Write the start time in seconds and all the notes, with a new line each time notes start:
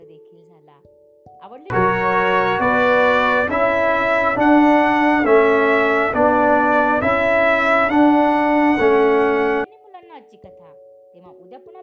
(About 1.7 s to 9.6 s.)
1.70 F#3 F#4 A#4 C#5
2.59 B3 B4 D5
3.48 C#4 E4 A4 E5
4.35 D4 F#5
5.24 A3 C#4 E5
6.13 B3 D4 D5
7.01 C#4 E4 E5
7.88 D4 F#5
8.79 A3 C#4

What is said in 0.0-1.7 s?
देखील झाला. आवडली